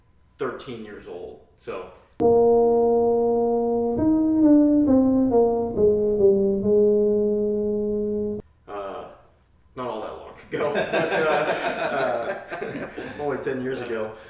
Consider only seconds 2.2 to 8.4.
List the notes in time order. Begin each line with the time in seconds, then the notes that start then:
2.20 A#3
3.97 D#4
4.42 D4
4.86 C4
5.30 A#3
5.76 G#3
6.18 G3
6.62 G#3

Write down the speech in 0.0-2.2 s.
13 years old, so